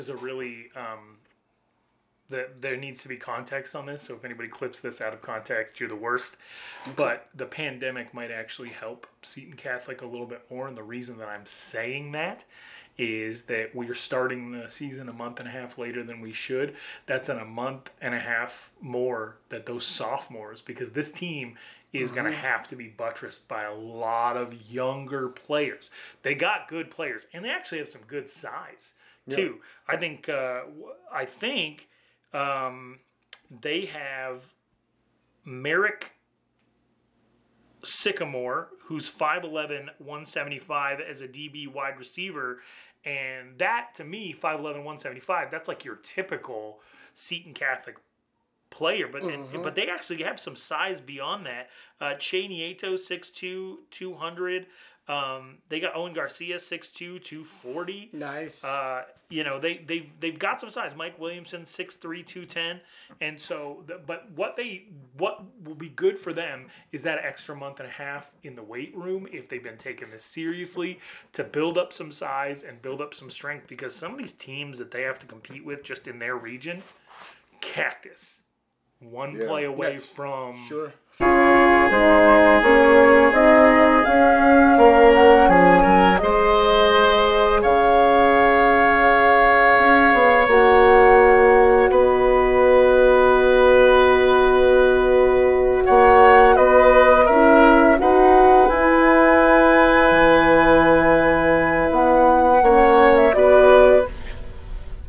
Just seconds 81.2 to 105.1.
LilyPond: <<
  \new Staff \with { instrumentName = "flute" } { \time 4/4 \tempo 4 = 84 cis''4 c''4 cis''4 dis''4 | f''4. fis''8 gis''4 dis''4~ | dis''4 f''2.~ | f''4 fis''2 dis''4~ |
dis''1~ | dis''8 fis''4 dis''4 e''4 fis''8~ | fis''8 gis''2.~ gis''8~ | gis''4 fis''4.~ fis''16 e''16 d''4 | }
  \new Staff \with { instrumentName = "oboe" } { \time 4/4 gis'1~ | gis'4 ais'4 gis'8 ais'8 c''4~ | c''4 cis''2.~ | cis''2. b'4~ |
b'1~ | b'8 cis''4 b'4 ais'4 b'8~ | b'1~ | b'2 cis''4 b'4 | }
  \new Staff \with { instrumentName = "horn" } { \time 4/4 f'4 dis'4 cis'4 dis'4 | cis'2. gis'4~ | gis'1~ | gis'4 fis'2.~ |
fis'1~ | fis'2~ fis'8 e'4 fis'8~ | fis'8 e'2.~ e'8~ | e'2 cis'4 fis'4 | }
  \new Staff \with { instrumentName = "bassoon" } { \time 4/4 cis4 gis4 ais4 c'4 | cis'4 ais4 f8 fis8 gis4~ | gis4 cis2. | cis'8 b8 ais2 b4~ |
b1~ | b8 ais4 b4 cis'4 dis'8~ | dis'8 e'2 e4.~ | e4 b4 ais4 b4 | }
>>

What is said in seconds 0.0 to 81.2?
is a really um, that there needs to be context on this. So if anybody clips this out of context, you're the worst. But the pandemic might actually help Seton Catholic a little bit more, and the reason that I'm saying that is that we're starting the season a month and a half later than we should. That's in a month and a half more that those sophomores, because this team is going to have to be buttressed by a lot of younger players. They got good players, and they actually have some good size too. I think. Uh, I think um, they have Merrick Sycamore, who's 5'11, 175 as a DB wide receiver. And that, to me, 5'11, 175, that's like your typical Seton Catholic player. But and, but they actually have some size beyond that. Uh, Che Nieto, 6'2, 200. Um, they got Owen Garcia, 6'2, 240. nice. Uh, you know they they've they've got some size. Mike Williamson, 6'3", 210. and so the, but what they what will be good for them is that extra month and a half in the weight room if they've been taking this seriously to build up some size and build up some strength because some of these teams that they have to compete with just in their region, Cactus, one Yeah. play away from sure.